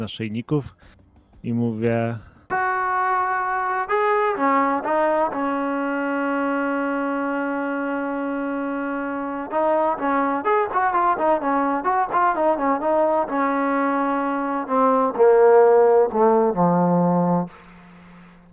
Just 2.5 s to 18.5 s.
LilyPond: \new Staff \with { instrumentName = "trombone" } { \time 4/4 \tempo 4 = 128 fis'2. gis'4 | cis'4 dis'4 cis'2~ | cis'1~ | cis'2. dis'4 |
cis'4 gis'8 fis'8 f'8 dis'8 cis'4 | fis'8 f'8 dis'8 cis'8 dis'4 cis'4~ | cis'2 c'4 ais4~ | ais4 a4 f2 | }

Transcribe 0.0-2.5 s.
naszyjników i mówię,